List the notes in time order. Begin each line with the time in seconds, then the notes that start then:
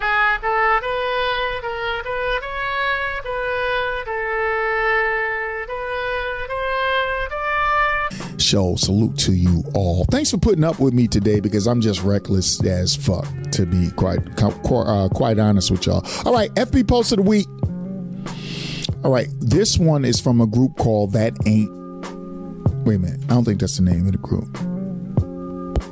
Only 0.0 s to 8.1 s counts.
0.00 G#4
0.42 A4
0.81 B4
1.62 A#4
2.04 B4
2.41 C#5
3.24 B4
4.05 A4
5.68 B4
6.48 C5
7.30 D5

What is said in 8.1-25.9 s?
show. Salute to you all. Thanks for putting up with me today because I'm just reckless as fuck, to be quite uh, quite honest with y'all. All right, FB post of the week. All right, this one is from a group called That Ain't. Wait a minute, I don't think that's the name of the group.